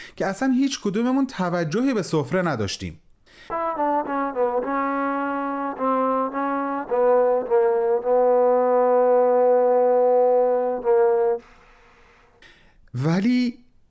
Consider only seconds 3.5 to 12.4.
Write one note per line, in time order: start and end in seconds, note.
3.50 3.76 E4
3.76 4.04 D4
4.06 4.34 C#4
4.34 4.62 B3
4.63 5.76 C#4
5.77 6.31 C4
6.31 6.87 C#4
6.89 7.46 B3
7.46 8.02 A#3
8.02 10.82 B3
10.82 11.39 A#3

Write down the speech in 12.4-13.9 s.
ولی